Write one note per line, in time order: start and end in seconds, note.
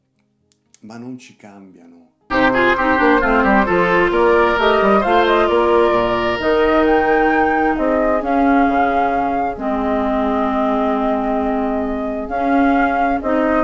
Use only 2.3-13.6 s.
2.30 2.74 C3
2.30 2.51 D#4
2.30 2.50 G4
2.30 4.13 C5
2.53 2.75 F4
2.53 2.76 G#4
2.76 2.99 C4
2.76 2.96 D#4
2.76 3.20 G4
2.96 3.22 A#3
2.96 3.19 D4
3.20 3.43 A3
3.20 3.65 C4
3.20 3.43 F4
3.43 3.66 G3
3.43 3.65 G4
3.65 4.10 F3
3.65 4.56 F4
3.65 4.11 A4
4.10 4.56 A#3
4.10 5.00 A#4
4.10 4.58 D5
4.57 4.80 A3
4.57 5.03 G4
4.57 5.02 D#5
4.81 5.04 G3
5.00 5.49 A3
5.00 6.38 F4
5.00 5.45 C5
5.00 5.25 F5
5.26 5.47 D#5
5.47 5.91 A#3
5.47 7.75 A#4
5.47 6.38 D5
5.91 6.36 A#2
6.38 7.76 D#3
6.38 8.20 D#4
6.38 6.85 D#5
6.86 7.76 G5
7.75 8.21 C4
7.75 13.63 G#4
7.75 8.21 D#5
8.20 9.56 C#4
8.20 8.66 C#4
8.20 9.56 F5
8.67 9.56 C#3
9.56 12.28 G#3
9.56 12.29 C4
9.56 12.28 D#5
12.28 13.19 C#4
12.28 13.22 C#4
12.28 13.19 F5
13.21 13.63 C4
13.21 13.63 D#4
13.21 13.63 D#5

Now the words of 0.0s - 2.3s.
ma non ci cambiano.